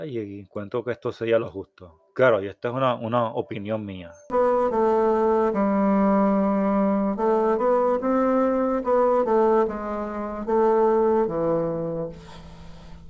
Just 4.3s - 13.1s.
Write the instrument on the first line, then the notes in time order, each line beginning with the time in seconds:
bassoon
4.30 B3
4.70 A3
5.53 G3
7.16 A3
7.57 B3
8.00 C4
8.83 B3
9.24 A3
9.67 G#3
10.45 A3
11.27 E3